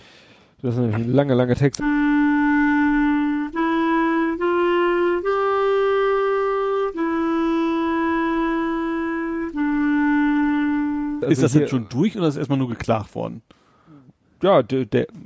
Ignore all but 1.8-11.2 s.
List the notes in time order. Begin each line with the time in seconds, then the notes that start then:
1.80 D4
3.53 E4
4.37 F4
5.22 G4
6.94 E4
9.53 D4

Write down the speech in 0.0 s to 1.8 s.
das ist ein langer, langer Text.